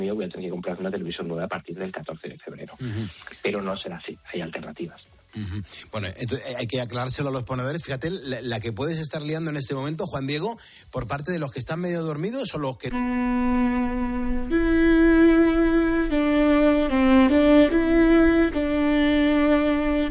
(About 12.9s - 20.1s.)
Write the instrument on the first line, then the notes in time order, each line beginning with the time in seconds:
viola
12.91 B3
14.50 E4
16.10 D4
16.89 C4
17.29 D4
17.70 E4
18.53 D4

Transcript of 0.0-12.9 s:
mío, voy a tener que comprar una televisión nueva a partir del 14 de febrero. Pero no será así, hay alternativas. Bueno, entonces eh, hay que aclarárselo a los ponedores. Fíjate la, la que puedes estar liando en este momento, Juan Diego, por parte de los que están medio dormidos o los que